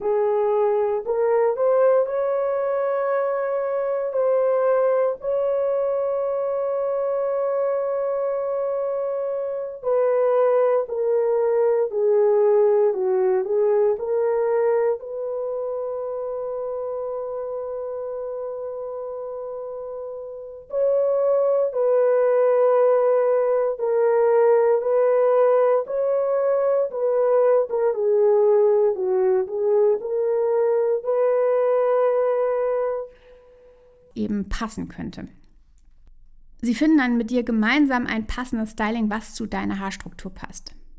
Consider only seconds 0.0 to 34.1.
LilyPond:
\new Staff \with { instrumentName = "horn" } { \time 4/4 \tempo 4 = 58 gis'4 ais'8 c''8 cis''2 | c''4 cis''2.~ | cis''4. b'4 ais'4 gis'8~ | gis'8 fis'8 gis'8 ais'4 b'4.~ |
b'1 | cis''4 b'2 ais'4 | b'4 cis''4 b'8. ais'16 gis'4 | fis'8 gis'8 ais'4 b'2 | }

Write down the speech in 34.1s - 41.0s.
eben passen könnte. Sie finden dann mit dir gemeinsam ein passendes Styling, was zu deiner Haarstruktur passt.